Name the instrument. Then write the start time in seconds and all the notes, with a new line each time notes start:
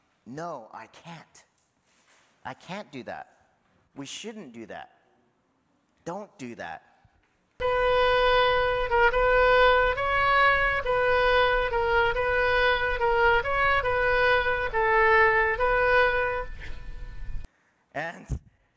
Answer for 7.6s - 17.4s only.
oboe
7.60 B4
8.89 A#4
9.11 B4
9.95 C#5
10.84 B4
11.71 A#4
12.14 B4
12.99 A#4
13.43 C#5
13.83 B4
14.73 A4
15.58 B4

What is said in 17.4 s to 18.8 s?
And